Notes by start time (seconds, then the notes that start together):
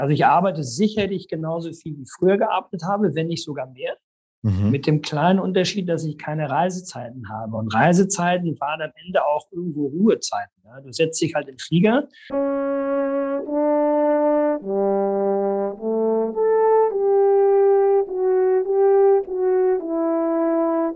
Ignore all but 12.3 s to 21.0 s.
12.30 C#4
13.45 D4
14.61 G3
15.77 A3
16.33 A4
16.90 G4
18.07 F#4
18.65 G4
19.27 F#4
19.79 E4